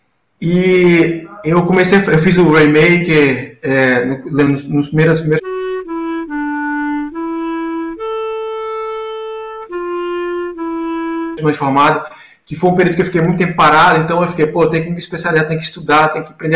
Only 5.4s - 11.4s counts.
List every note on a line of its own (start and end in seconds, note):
5.40 5.83 F#4
5.84 6.26 E4
6.26 7.11 D4
7.11 7.96 E4
7.96 9.67 A4
9.69 10.54 F4
10.54 11.37 E4